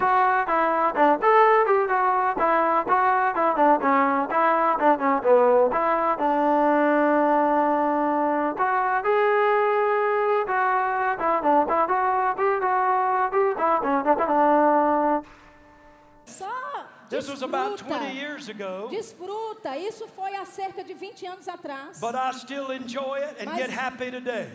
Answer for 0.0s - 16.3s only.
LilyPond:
\new Staff \with { instrumentName = "trombone" } { \time 4/4 \tempo 4 = 126 fis'4 e'4 d'8 a'4 g'8 | fis'4 e'4 fis'4 e'8 d'8 | cis'4 e'4 d'8 cis'8 b4 | e'4 d'2.~ |
d'2 fis'4 gis'4~ | gis'2 fis'4. e'8 | d'8 e'8 fis'4 g'8 fis'4. | g'8 e'8 cis'8 d'16 e'16 d'2 | }